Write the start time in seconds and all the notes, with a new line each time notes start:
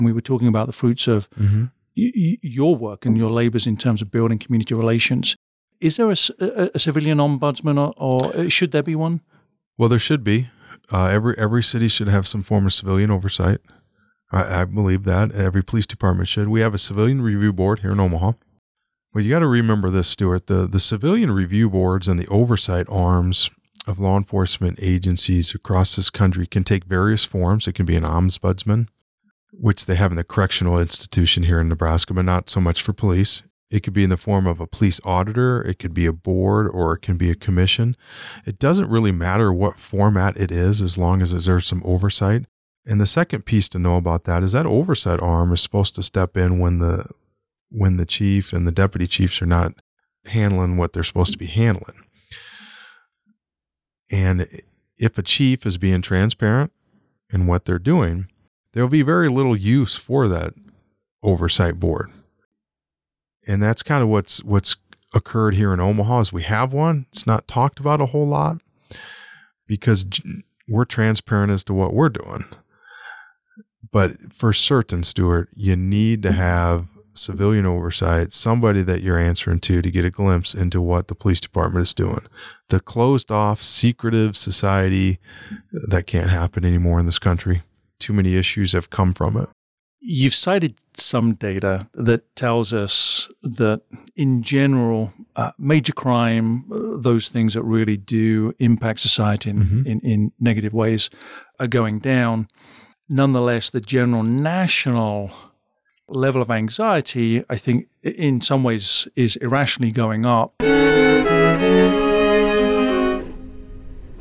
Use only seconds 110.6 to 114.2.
110.60 D#3 C#4 A4 F#5
110.93 C4
111.22 G#4 E5
111.28 E3 C#4
111.59 F#3 A4 D#5
111.90 G#3 G#4
112.56 C4
112.88 F#4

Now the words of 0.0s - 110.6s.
And we were talking about the fruits of mm-hmm. y- your work and your labors in terms of building community relations. Is there a, a, a civilian ombudsman, or, or, should there be one? Well, there should be. Uh, every every city should have some form of civilian oversight. I, I believe that every police department should. We have a civilian review board here in Omaha. But you got to remember this, Stuart. The the civilian review boards and the oversight arms of law enforcement agencies across this country can take various forms. It can be an ombudsman, which they have in the correctional institution here in Nebraska, but not so much for police. It could be in the form of a police auditor, it could be a board, or it can be a commission. It doesn't really matter what format it is as long as there's some oversight. And the second piece to know about that is that oversight arm is supposed to step in when the when the chief and the deputy chiefs are not handling what they're supposed to be handling. And if a chief is being transparent in what they're doing, there'll be very little use for that oversight board. And that's kind of what's what's occurred here in Omaha is we have one. It's not talked about a whole lot because we're transparent as to what we're doing. But for certain, Stuart, you need to have civilian oversight, somebody that you're answering to to get a glimpse into what the police department is doing. The closed off, secretive society that can't happen anymore in this country. Too many issues have come from it. You've cited some data that tells us that, in general, uh, major crime, uh, those things that really do impact society in, mm-hmm. in, in negative ways, are going down. Nonetheless, the general national level of anxiety, I think, in some ways, is irrationally going up.